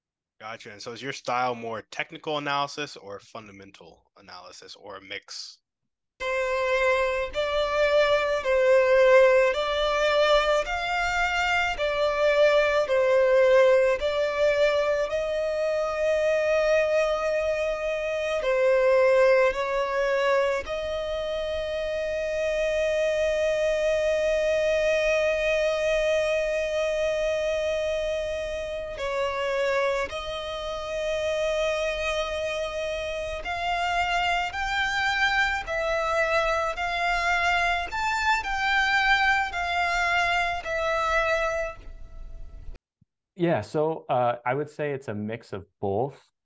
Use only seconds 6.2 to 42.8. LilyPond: \new Staff \with { instrumentName = "violin" } { \time 4/4 \tempo 4 = 54 c''4 d''4 c''4 d''4 | f''4 d''4 c''4 d''4 | dis''2. c''4 | cis''4 dis''2.~ |
dis''1~ | dis''8 cis''4 dis''2~ dis''8~ | dis''8 f''4 g''4 e''4 f''8~ | f''8 a''8 g''4 f''4 e''4 | }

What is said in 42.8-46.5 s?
Yeah, so uh, I would say it's a mix of both.